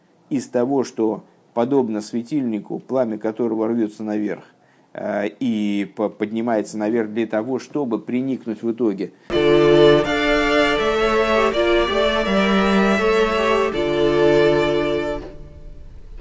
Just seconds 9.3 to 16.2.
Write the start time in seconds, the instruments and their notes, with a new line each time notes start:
9.30 cello D3, viola F4, violin A4 D5
10.04 cello D4, viola A4, violin D5 F5
10.79 cello A3, violin E5
10.99 violin C#5
11.35 viola G4
11.51 cello A#3, viola F4, violin D5
11.86 cello A3, viola G4
12.06 viola A4
12.24 cello G3, viola A#4, violin E5
12.98 cello A3, viola A4, violin C#5
13.38 viola G4
13.71 cello D3, viola F4, violin A4 D5